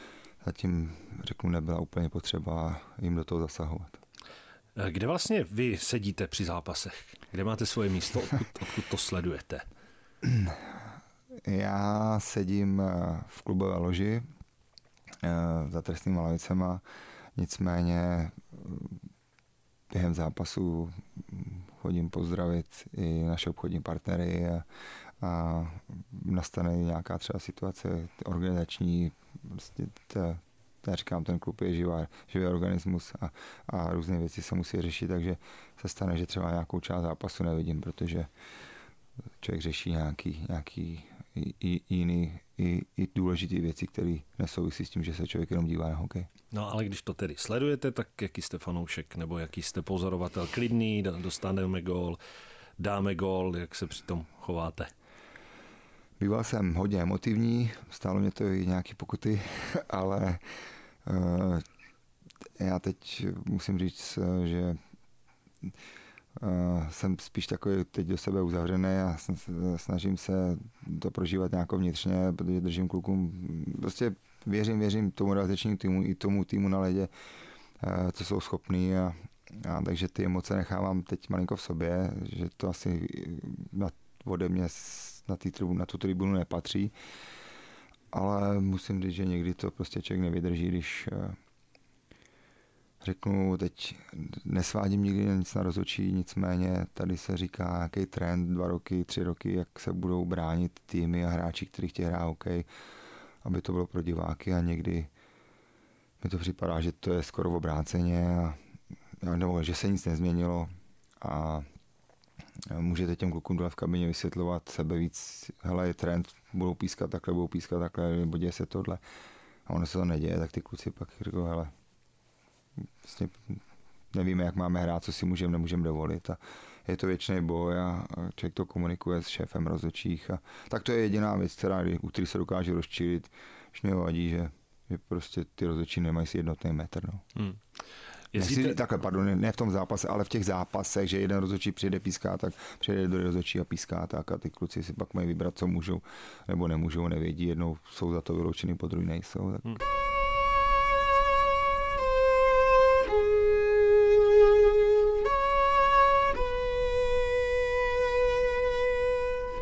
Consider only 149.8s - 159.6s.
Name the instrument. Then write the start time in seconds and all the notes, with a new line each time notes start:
viola
149.80 C#5
151.98 C5
153.07 G#4
155.24 C#5
156.35 B4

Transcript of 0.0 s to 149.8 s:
zatím, řeknu, nebyla úplně potřeba jim do toho zasahovat. Kde vlastně vy sedíte při zápasech? Kde máte svoje místo? Odkud, odkud to sledujete? Já sedím v klubové loži eh, za trestnými lavicema Nicméně během zápasu chodím pozdravit i naše obchodní partnery a, a nastane nějaká třeba situace organizační, prostě to, já říkám, ten klub je živá, živý organismus a, a různé věci se musí řešit, takže se stane, že třeba nějakou část zápasu nevidím, protože člověk řeší nějaký, nějaký jiný, i, i důležité věci, které nesouvisí s tím, že se člověk jenom dívá na hokej. No ale když to tedy sledujete, tak jaký jste fanoušek nebo jaký jste pozorovatel klidný, dostaneme gól, dáme gól, jak se přitom chováte? Býval jsem hodně emotivní, stálo mě to i nějaké pokuty, ale uh, já teď musím říct, že uh, jsem spíš takový teď do sebe uzavřený a snažím se to prožívat nějak vnitřně, protože držím klukům, prostě věřím, věřím tomu realizačnímu týmu i tomu týmu na ledě, uh, co jsou schopní a, a takže ty emoce nechávám teď malinko v sobě, že to asi na, ode mě na, tý, na tu tribunu nepatří, ale musím říct, že někdy to prostě člověk nevydrží, když uh, řeknu, teď nesvádím nikdy nic na rozočí, nicméně tady se říká jaký trend, dva roky, tři roky, jak se budou bránit týmy a hráči, kteří chtějí hrát hokej, aby to bylo pro diváky a někdy mi to připadá, že to je skoro v obráceně a, nebo že se nic nezměnilo a můžete těm klukům dole v kabině vysvětlovat sebe víc, hele, je trend, budou pískat takhle, budou pískat takhle, nebo děje se tohle. A ono se to neděje, tak ty kluci pak řeknou, hele, vlastně nevíme, jak máme hrát, co si můžeme, nemůžeme dovolit a je to věčný boj a člověk to komunikuje s šéfem rozhodčích a tak to je jediná věc, která, u který se dokáže rozčílit, už mě vadí, že, že prostě ty rozhodčí nemají si jednotný metr. No. Hmm. Jezdíte... Nechci, takhle, pardon, ne v tom zápase, ale v těch zápasech, že jeden rozhodčí přijde píská, tak přijde do rozhodčí a píská tak a ty kluci si pak mají vybrat, co můžou nebo nemůžou, nevědí, jednou jsou za to vyloučený, po druhý nejsou, tak, hmm.